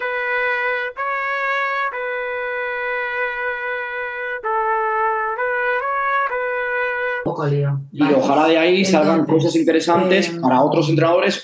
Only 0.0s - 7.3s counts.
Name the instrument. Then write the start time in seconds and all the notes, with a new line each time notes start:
trumpet
0.00 B4
0.96 C#5
1.92 B4
4.43 A4
5.37 B4
5.81 C#5
6.30 B4